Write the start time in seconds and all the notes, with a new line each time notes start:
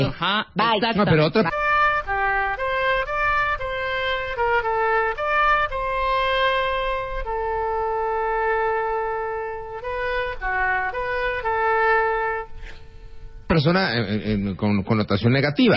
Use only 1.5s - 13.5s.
1.50 D5
2.06 G4
2.57 C5
3.06 D5
3.59 C5
4.36 A#4
4.62 A4
5.16 D5
5.70 C5
7.24 A4
9.82 B4
10.40 F#4
10.92 B4
11.43 A4